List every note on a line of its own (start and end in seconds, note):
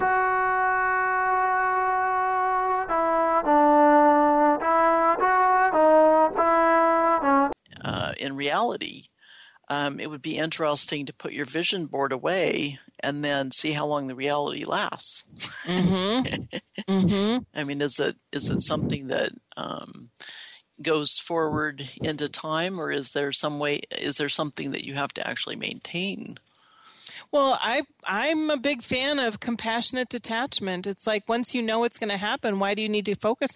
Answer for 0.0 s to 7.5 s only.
0.00 2.88 F#4
2.88 3.44 E4
3.44 4.60 D4
4.60 5.18 E4
5.19 5.73 F#4
5.73 6.30 D#4
6.37 7.21 E4
7.21 7.50 C#4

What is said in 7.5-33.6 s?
uh, in reality, um, it would be interesting to put your vision board away and then see how long the reality lasts. Mm-hmm. mm-hmm. I mean, is it is it something that um, goes forward into time, or is there some way? Is there something that you have to actually maintain? Well, I I'm a big fan of compassionate detachment. It's like once you know it's going to happen, why do you need to focus